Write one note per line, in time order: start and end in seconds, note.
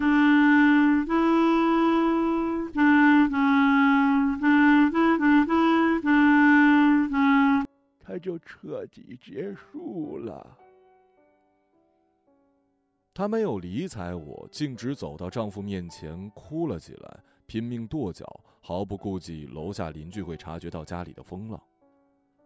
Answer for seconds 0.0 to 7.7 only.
0.00 1.06 D4
1.06 2.70 E4
2.74 3.29 D4
3.29 4.38 C#4
4.39 4.91 D4
4.91 5.18 E4
5.18 5.45 D4
5.45 6.00 E4
6.02 7.09 D4
7.09 7.63 C#4